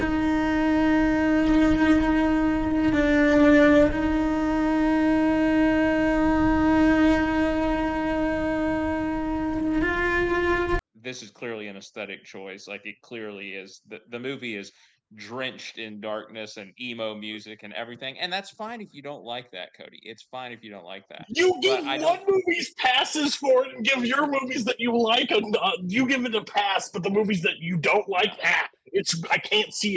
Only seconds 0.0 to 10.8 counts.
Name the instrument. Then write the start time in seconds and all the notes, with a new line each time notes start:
cello
0.00 D#4
2.92 D4
3.91 D#4
9.81 F4